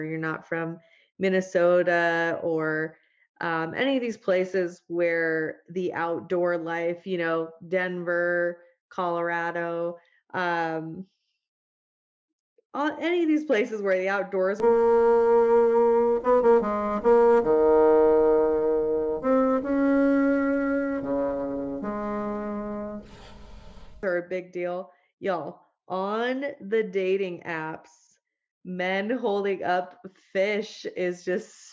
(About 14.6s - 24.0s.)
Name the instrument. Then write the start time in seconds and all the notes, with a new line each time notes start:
bassoon
14.60 A#3
16.23 B3
16.41 A#3
16.60 G#3
17.02 A#3
17.43 D#3
19.21 C4
19.62 C#4
21.01 C#3
21.81 G#3